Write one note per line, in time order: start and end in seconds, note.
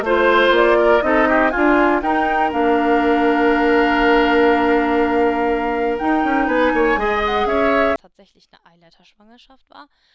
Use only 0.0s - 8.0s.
0.00 0.50 A3
0.00 1.01 F4
0.00 0.54 C5
0.00 0.77 C5
0.50 1.00 A#3
0.50 1.01 D5
0.77 1.02 A#4
1.01 1.52 C4
1.01 1.50 D#4
1.01 1.28 A4
1.01 1.50 D#5
1.28 1.51 G4
1.50 2.00 F4
1.50 2.02 F4
1.50 1.99 G#5
1.56 2.02 D4
2.02 2.52 D#4
2.02 2.51 D#4
2.02 6.46 A#4
2.02 2.51 G5
2.51 6.00 A#3
2.51 5.98 D4
2.51 5.98 F5
5.98 6.96 D#4
5.98 6.24 D#4
5.98 6.47 G5
6.24 6.47 C#4
6.46 6.71 B3
6.46 6.71 B4
6.46 7.22 G#5
6.73 6.96 A#3
6.73 6.99 C#5
6.96 7.45 G#3
6.96 7.96 G#4
6.96 7.47 D#5
7.25 7.46 F#5
7.45 7.94 C#4
7.45 7.96 C#5
7.45 7.96 E5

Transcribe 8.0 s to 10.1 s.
tatsächlich eine Eileiterschwangerschaft war.